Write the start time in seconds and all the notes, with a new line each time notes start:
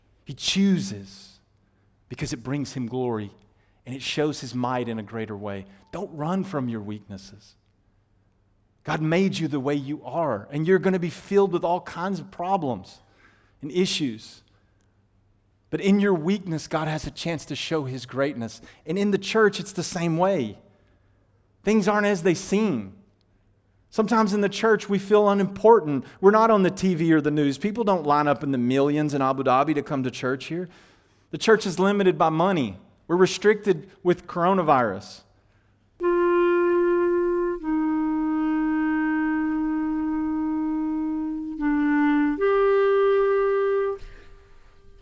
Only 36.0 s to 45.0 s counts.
36.00 F4
37.59 D#4
41.58 D4
42.37 G4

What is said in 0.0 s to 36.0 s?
He chooses because it brings Him glory and it shows His might in a greater way. Don't run from your weaknesses. God made you the way you are, and you're going to be filled with all kinds of problems and issues. But in your weakness, God has a chance to show his greatness. And in the church, it's the same way. Things aren't as they seem. Sometimes in the church, we feel unimportant. We're not on the TV or the news. People don't line up in the millions in Abu Dhabi to come to church here. The church is limited by money, we're restricted with coronavirus.